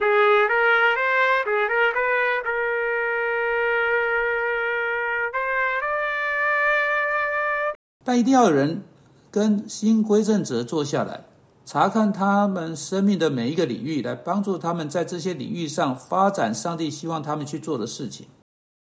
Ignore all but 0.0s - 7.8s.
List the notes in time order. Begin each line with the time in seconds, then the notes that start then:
0.00 G#4
0.48 A#4
0.95 C5
1.46 G#4
1.68 A#4
1.94 B4
2.44 A#4
5.33 C5
5.81 D5